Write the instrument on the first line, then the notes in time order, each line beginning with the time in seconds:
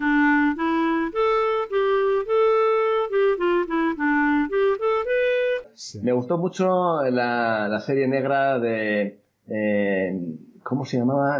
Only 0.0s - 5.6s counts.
clarinet
0.00 D4
0.55 E4
1.12 A4
1.70 G4
2.25 A4
3.09 G4
3.37 F4
3.67 E4
3.96 D4
4.49 G4
4.78 A4
5.05 B4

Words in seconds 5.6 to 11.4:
Sí. Me gustó mucho la, la serie negra de, eh, ¿cómo se llamaba?